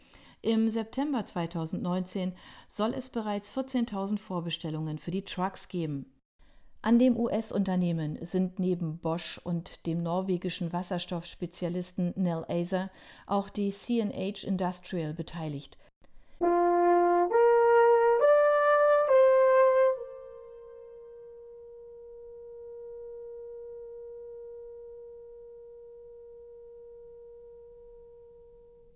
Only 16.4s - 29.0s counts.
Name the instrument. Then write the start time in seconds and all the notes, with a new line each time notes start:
horn
16.41 F4
17.30 A#4
18.20 D5
19.08 C5
19.97 A#4